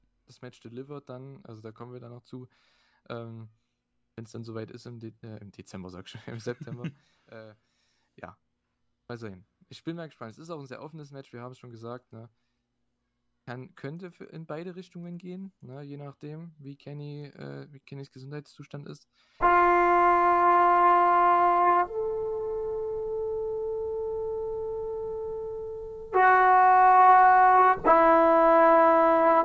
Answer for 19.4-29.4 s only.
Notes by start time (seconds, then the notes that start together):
19.41 F4
21.87 A4
26.13 F#4
27.85 E4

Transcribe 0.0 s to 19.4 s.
das Match delivert dann, also da kommen wir dann noch zu, ähm, wenn es dann soweit ist im, De äh, im Dezember, sag ich schon, im September. äh, ja, mal sehen. Ich bin mal gespannt. Es ist auch ein sehr offenes Match, wir haben es schon gesagt, ne? Kann, könnte in beide Richtungen gehen, ne? je nachdem, wie, Kenny, äh, wie Kennys Gesundheitszustand ist.